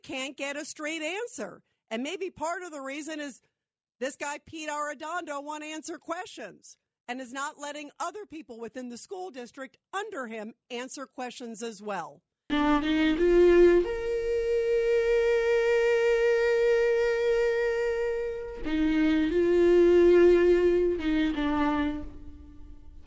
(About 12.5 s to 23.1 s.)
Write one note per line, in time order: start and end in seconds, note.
12.50 12.82 D4
12.82 13.16 D#4
13.18 13.84 F4
13.84 18.61 A#4
18.65 19.30 D#4
19.30 20.99 F4
20.99 21.33 D#4
21.35 22.03 D4